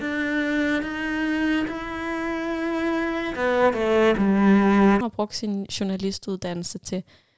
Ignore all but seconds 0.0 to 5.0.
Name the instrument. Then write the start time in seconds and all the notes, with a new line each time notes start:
cello
0.00 D4
0.82 D#4
1.67 E4
3.35 B3
3.73 A3
4.17 G3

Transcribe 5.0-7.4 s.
har brugt sin journalistuddannelse til,